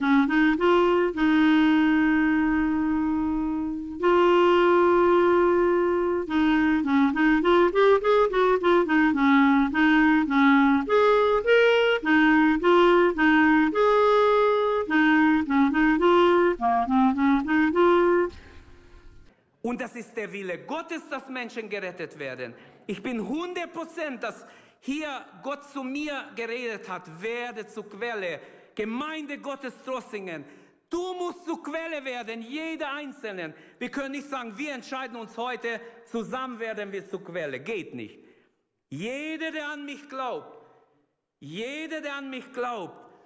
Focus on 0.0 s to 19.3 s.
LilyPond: \new Staff \with { instrumentName = "clarinet" } { \time 4/4 \tempo 4 = 105 cis'8 dis'8 f'4 dis'2~ | dis'2. f'4~ | f'2. dis'4 | cis'8 dis'8 f'8 g'8 gis'8 fis'8 f'8 dis'8 |
cis'4 dis'4 cis'4 gis'4 | ais'4 dis'4 f'4 dis'4 | gis'2 dis'4 cis'8 dis'8 | f'4 ais8 c'8 cis'8 dis'8 f'4 | }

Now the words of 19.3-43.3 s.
Und das ist der Wille Gottes, dass Menschen gerettet werden. Ich bin 100 Prozent, dass hier Gott zu mir geredet hat, werde zur Quelle. Gemeinde Gottes Trossingen. Du musst zur Quelle werden, jeder Einzelne. Wir können nicht sagen, wir entscheiden uns heute, zusammen werden wir zur Quelle. Geht nicht. Jeder, der an mich glaubt, jeder, der an mich glaubt,